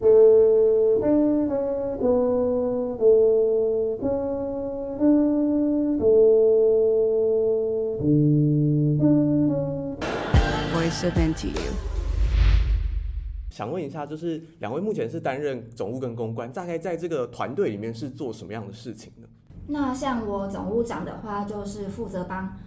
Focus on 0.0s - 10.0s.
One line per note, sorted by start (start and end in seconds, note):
0.00 1.00 A3
1.01 1.48 D4
1.48 1.98 C#4
2.01 2.99 B3
2.99 3.99 A3
4.01 4.98 C#4
4.98 5.98 D4
6.00 8.00 A3
8.00 8.99 D3
8.99 9.47 D4
9.47 9.97 C#4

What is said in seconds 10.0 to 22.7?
Voice of NTU。想问一下，就是两位目前是担任总务跟公关，大概在这个团队里面是做什么样的事情呢？那像我总务长的话，就是负责帮